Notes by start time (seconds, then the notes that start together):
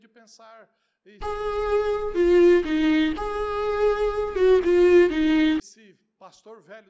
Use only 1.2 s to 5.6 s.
1.21 G#4
2.14 F4
2.64 D#4
3.16 G#4
4.35 F#4
4.64 F4
5.10 D#4